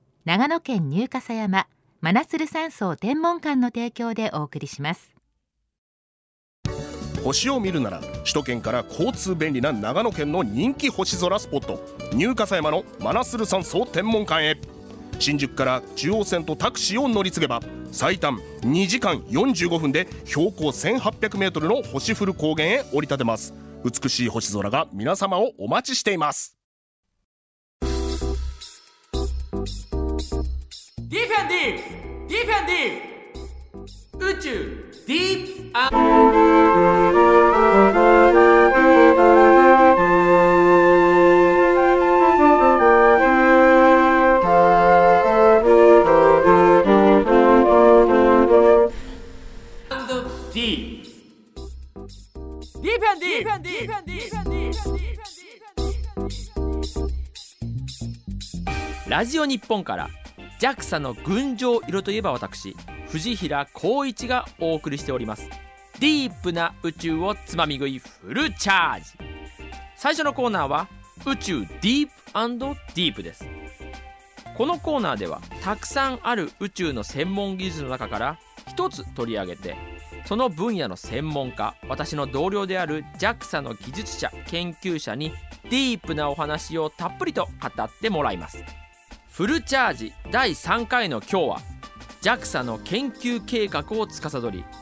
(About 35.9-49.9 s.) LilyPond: <<
  \new Staff \with { instrumentName = "flute" } { \time 4/4 \tempo 4 = 148 a'4 c''2 d''4 | e''4 f''4 g''2 | f''8 g''4. a''2~ | a''2~ a''8 g''8 a''4~ |
a''4 g''2.~ | g''4 f''2 e''4 | d''4 c''2 ais'4 | c''4 d''4 c''4 d''4 | }
  \new Staff \with { instrumentName = "saxophone" } { \time 4/4 e'4 a'2 ais'4~ | ais'4 c''4 d''4 c''4~ | c''1~ | c''1 |
d''2 c''2~ | c''1 | ais'2 a'4 g'4 | f'1 | }
  \new Staff \with { instrumentName = "viola" } { \time 4/4 c'4 e'4 f'2 | g'4 f'2 e'4 | f'4. e'8 f'2~ | f'1~ |
f'2 e'2~ | e'4 a'2. | f'4 g'4 f'4 d'4 | c'4 ais4 c'4 ais4 | }
  \new Staff \with { instrumentName = "bassoon" } { \time 4/4 a2 f4 ais4 | a8 g8 a4 ais4 c'8 ais8 | a4 c'4 f2~ | f2 f'4. e'8 |
d'8 c'8 ais4 c'2~ | c'4 f2 a4 | ais4 e4 f4 g4 | a4 ais4 a4 ais4 | }
>>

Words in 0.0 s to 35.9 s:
長野県入笠山マナスル山荘天文館の提供でお送りします。星を見るなら首都圏から交通便利な長野県の人気星空スポット入笠山のマナスル山荘天文館へ新宿から中央線とタクシーを乗り継げば 最短2時間45分で標高 1800m の星降る高原へ降り立てます。美しい星空が皆様をお待ちしています。ディフェンディディフェンディ宇宙ディー